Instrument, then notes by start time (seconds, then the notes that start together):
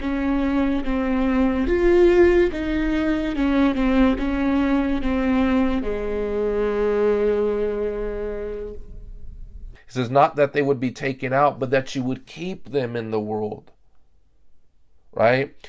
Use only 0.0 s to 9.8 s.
viola
0.00 C#4
0.84 C4
1.67 F4
2.52 D#4
3.35 C#4
3.74 C4
4.18 C#4
5.01 C4
5.82 G#3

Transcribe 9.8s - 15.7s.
He says, not that they would be taken out, but that you would keep them in the world. Right?